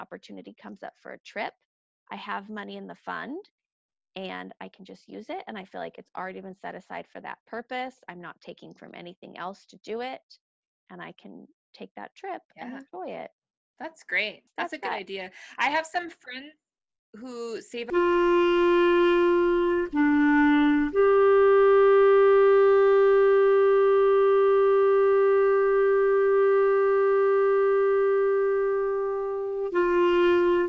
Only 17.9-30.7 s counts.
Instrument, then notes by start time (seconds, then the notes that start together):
clarinet
17.90 F4
19.92 D4
20.91 G4
29.72 F4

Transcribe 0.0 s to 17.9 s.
opportunity comes up for a trip, I have money in the fund and I can just use it. And I feel like it's already been set aside for that purpose. I'm not taking from anything else to do it. And I can take that trip yeah. and enjoy it. That's great. That's, That's a good that. idea. I have some friends who save